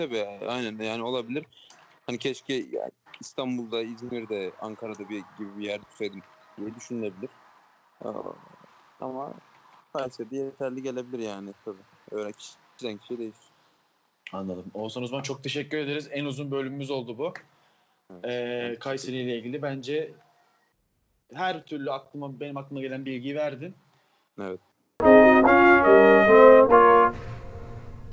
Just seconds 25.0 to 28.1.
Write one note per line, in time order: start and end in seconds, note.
25.00 25.45 C4
25.00 25.42 D#4
25.00 25.23 G#4
25.00 25.45 D#5
25.23 25.44 F#4
25.44 25.85 C#4
25.44 26.27 C#4
25.44 25.82 F4
25.44 25.83 F5
25.82 26.26 G3
25.82 26.23 A#4
25.82 26.66 D#5
26.26 26.67 A3
26.26 26.69 C4
26.26 26.68 C5
26.67 27.09 A#3
26.67 27.12 F4
26.67 27.10 A#4
26.67 27.12 C#5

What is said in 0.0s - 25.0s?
tabii aynen yani olabilir. Hani keşke ya İstanbul'da, İzmir'de, Ankara'da bir gibi bir yer tutsaydım diye düşünülebilir. Ama Kayseri'de yeterli gelebilir yani tabii. Öyle kişiden kişiye değişir. Anladım. Oğuzhan Uzman çok teşekkür ederiz. En uzun bölümümüz oldu bu. Evet. Ee, Kayseri ile ilgili bence her türlü aklıma benim aklıma gelen bilgiyi verdin. Evet.